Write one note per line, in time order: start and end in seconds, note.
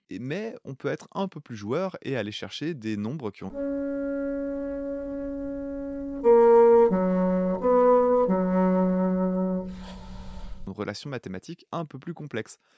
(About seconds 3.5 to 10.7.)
3.50 6.22 C#4
6.22 6.89 A#3
6.89 7.58 F#3
7.60 8.27 B3
8.27 9.63 F#3